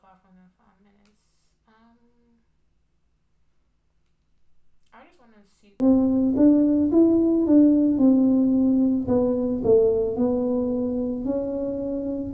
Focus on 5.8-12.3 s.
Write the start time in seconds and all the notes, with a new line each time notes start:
5.80 C4
6.36 D4
6.92 E4
7.46 D4
7.98 C4
9.07 B3
9.64 A3
10.16 B3
11.24 C#4